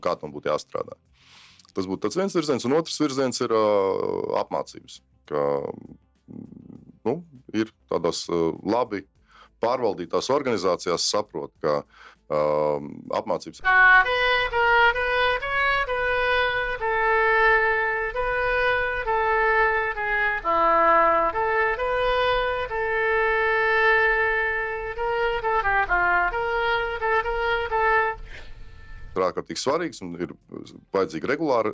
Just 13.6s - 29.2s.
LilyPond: \new Staff \with { instrumentName = "oboe" } { \time 4/4 \tempo 4 = 132 fis'4 b'4 ais'4 b'4 | cis''4 b'2 a'4~ | a'2 b'2 | a'2 gis'4 e'4~ |
e'4 a'4 b'2 | a'1~ | a'4 ais'4 a'8 g'8 f'4 | ais'4. a'8 ais'4 a'4 | }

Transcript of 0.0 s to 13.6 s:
kā tam būtu jāstrādā. Tas būtu viens virziens, un otrs virziens ir apmācības. Ka, nu, ir tādas labi pārvaldītās organizācijās saprot, ka apmācības